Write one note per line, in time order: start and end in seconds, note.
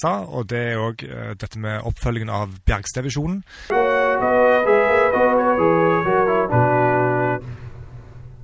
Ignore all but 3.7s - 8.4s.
3.70 4.18 A#3
3.70 4.62 F#4
3.70 4.19 C#5
3.70 4.17 F#5
4.19 4.65 B3
4.19 6.03 B4
4.19 4.66 D#5
4.65 4.88 G#3
4.65 5.11 G#4
4.65 5.11 E5
4.88 5.11 A#3
5.11 5.57 B3
5.11 5.57 F#4
5.11 5.34 D#5
5.37 6.50 C#5
5.57 6.03 E3
5.57 6.04 G#4
6.04 6.51 F#3
6.04 6.26 F#4
6.04 6.50 A#4
6.26 6.48 E4
6.48 7.43 B2
6.48 7.40 D4
6.48 7.44 F#4
6.48 7.42 B4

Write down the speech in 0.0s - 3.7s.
stad. Og det er òg eh, dette med oppfølgingen av Bjergstadvisjonen.